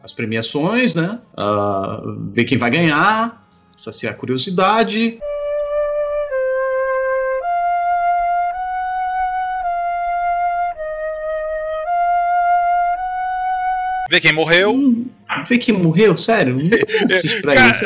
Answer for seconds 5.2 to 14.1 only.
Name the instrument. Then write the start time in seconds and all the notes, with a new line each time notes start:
flute
5.20 D5
6.30 C5
7.41 F5
8.52 F#5
9.62 F5
10.75 D#5
11.85 F5
12.95 F#5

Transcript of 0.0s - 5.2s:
As premiações, né? Ah, ver quem vai ganhar, saciar a curiosidade.